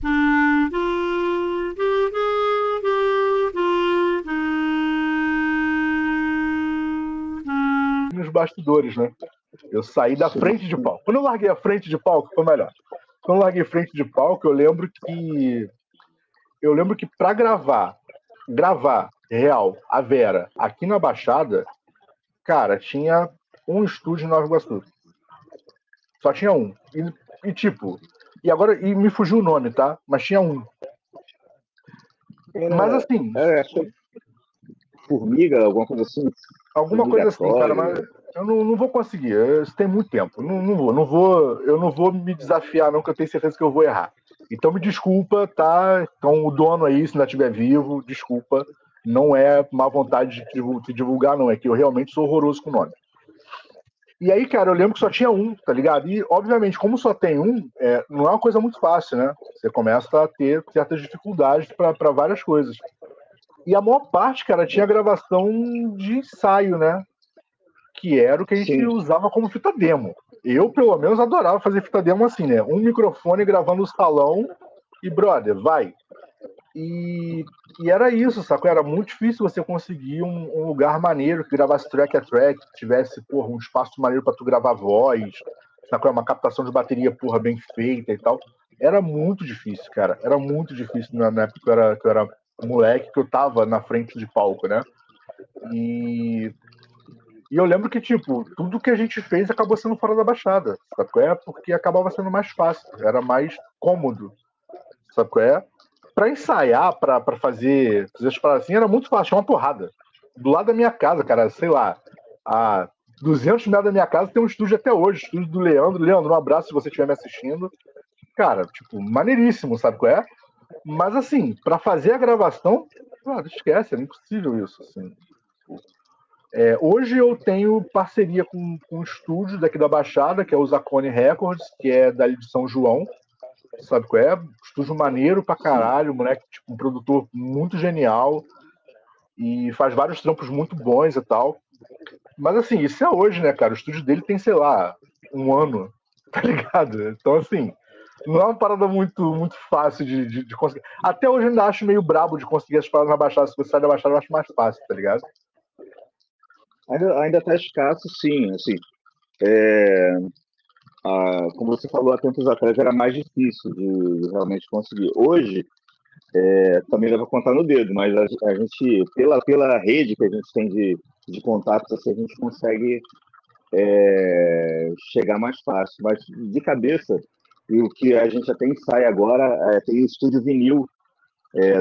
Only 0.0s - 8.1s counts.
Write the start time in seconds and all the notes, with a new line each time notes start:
0.02 D4
0.70 F4
1.76 G4
2.11 G#4
2.81 G4
3.53 F4
4.24 D#4
7.44 C#4